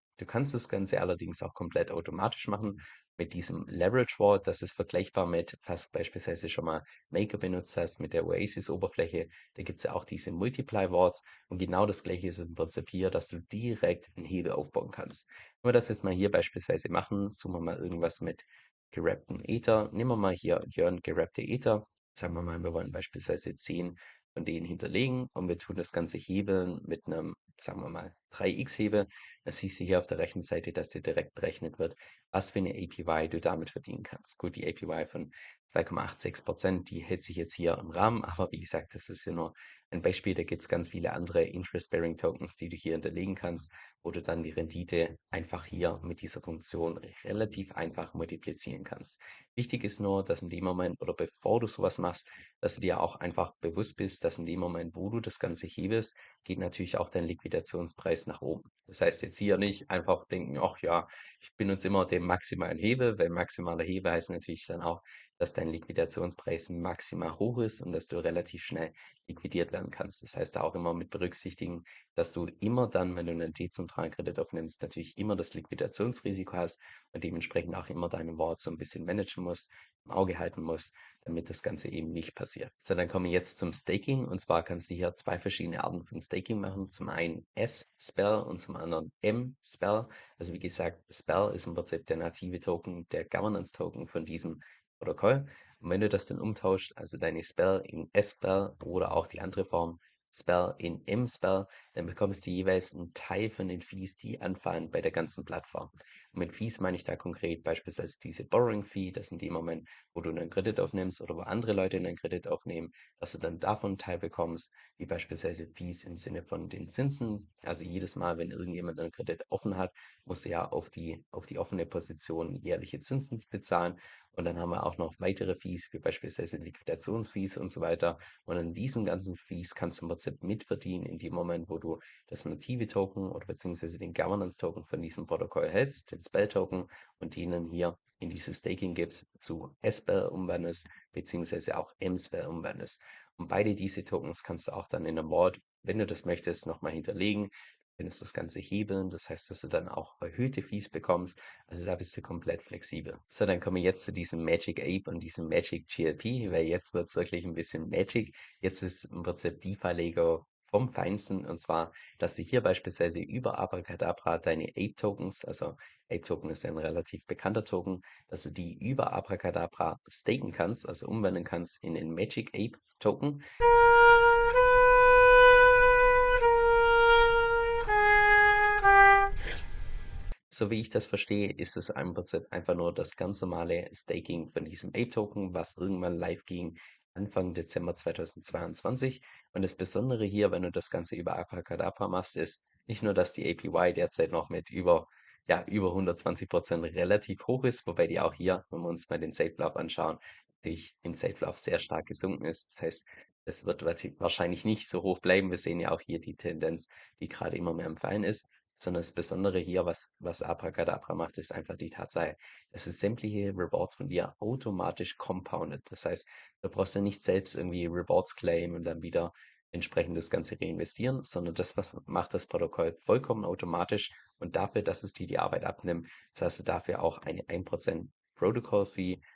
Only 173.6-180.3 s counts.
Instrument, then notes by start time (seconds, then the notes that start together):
oboe
173.60 A#4
174.53 B4
176.41 A#4
177.87 G#4
178.82 G4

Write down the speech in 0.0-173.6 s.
Du kannst das Ganze allerdings auch komplett automatisch machen mit diesem Leverage Vault. Das ist vergleichbar mit, was beispielsweise schon mal Maker benutzt hast, mit der Oasis-Oberfläche. Da gibt es ja auch diese Multiply Vaults. Und genau das gleiche ist im Prinzip hier, dass du direkt einen Hebel aufbauen kannst. Wenn wir das jetzt mal hier beispielsweise machen, suchen wir mal irgendwas mit gerappten Ether. Nehmen wir mal hier Jörn gerappte Ether. Sagen wir mal, wir wollen beispielsweise 10 von denen hinterlegen und wir tun das Ganze hebeln mit einem, sagen wir mal, 3x-Hebel. Da siehst du hier auf der rechten Seite, dass dir direkt berechnet wird, was für eine APY du damit verdienen kannst. Gut, die APY von 2,86 Prozent, die hält sich jetzt hier im Rahmen, aber wie gesagt, das ist ja nur ein Beispiel. Da gibt es ganz viele andere Interest-Bearing Tokens, die du hier hinterlegen kannst, wo du dann die Rendite einfach hier mit dieser Funktion relativ einfach multiplizieren kannst. Wichtig ist nur, dass in dem Moment oder bevor du sowas machst, dass du dir auch einfach bewusst bist, dass in dem Moment, wo du das Ganze hebest, geht natürlich auch dein Liquidationspreis nach oben. Das heißt jetzt hier nicht einfach denken, ach ja, ich benutze immer den maximalen Hebel, weil maximaler Hebel heißt natürlich dann auch, dass dein Liquidationspreis maximal hoch ist und dass du relativ schnell liquidiert werden kannst. Das heißt, da auch immer mit berücksichtigen, dass du immer dann, wenn du einen dezentralen Kredit aufnimmst, natürlich immer das Liquidationsrisiko hast und dementsprechend auch immer deine Wort so ein bisschen managen musst, im Auge halten musst, damit das Ganze eben nicht passiert. So, dann kommen wir jetzt zum Staking und zwar kannst du hier zwei verschiedene Arten von Staking machen. Zum einen S-Spell und zum anderen M-Spell. Also wie gesagt, Spell ist im Prinzip der native Token, der Governance-Token von diesem Protokoll. Und wenn du das dann umtauscht, also deine Spell in S-Spell oder auch die andere Form Spell in M-Spell, dann bekommst du jeweils einen Teil von den Fees, die anfallen bei der ganzen Plattform. Und mit Fees meine ich da konkret beispielsweise diese Borrowing Fee, das in dem Moment, wo du einen Kredit aufnimmst oder wo andere Leute einen Kredit aufnehmen, dass du dann davon einen Teil bekommst, wie beispielsweise Fees im Sinne von den Zinsen. Also jedes Mal, wenn irgendjemand einen Kredit offen hat, muss er ja auf die, auf die offene Position jährliche Zinsen bezahlen Und dann haben wir auch noch weitere Fees, wie beispielsweise Liquidationsfees und so weiter. Und an diesen ganzen Fees kannst du im Prinzip mitverdienen in dem Moment, wo du das Native-Token oder beziehungsweise den Governance-Token von diesem Protokoll hältst, den Spell-Token, und den dann hier in dieses Staking gibst zu S-Spell umwandelst, beziehungsweise auch M-Spell umwandelst. Und beide diese Tokens kannst du auch dann in der Mod, wenn du das möchtest, nochmal hinterlegen könntest das Ganze hebeln. Das heißt, dass du dann auch erhöhte Fees bekommst. Also da bist du komplett flexibel. So, dann kommen wir jetzt zu diesem Magic Ape und diesem Magic GLP, weil jetzt wird's wirklich ein bisschen Magic. Jetzt ist im Prinzip DeFi-Lego vom Feinsten. Und zwar, dass du hier beispielsweise über Abracadabra deine Ape-Tokens, also Ape-Token ist ein relativ bekannter Token, dass du die über Abracadabra staken kannst, also umwandeln kannst in den Magic Ape-Token.